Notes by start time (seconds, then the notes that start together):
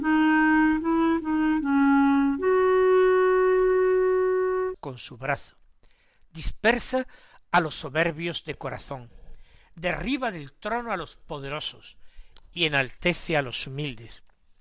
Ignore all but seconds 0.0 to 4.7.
0.00 D#4
0.80 E4
1.21 D#4
1.60 C#4
2.38 F#4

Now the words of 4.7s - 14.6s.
con su brazo, dispersa a los soberbios de corazón, derriba del trono a los poderosos y enaltece a los humildes.